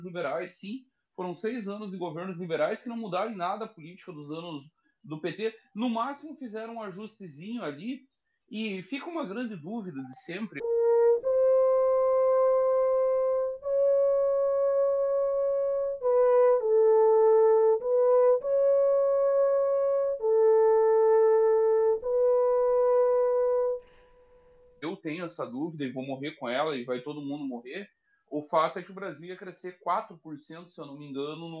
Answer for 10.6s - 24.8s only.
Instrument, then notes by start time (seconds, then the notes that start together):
horn
10.60 A#4
11.23 C5
13.62 C#5
16.01 B4
16.60 A4
17.80 B4
18.41 C#5
20.19 A4
22.02 B4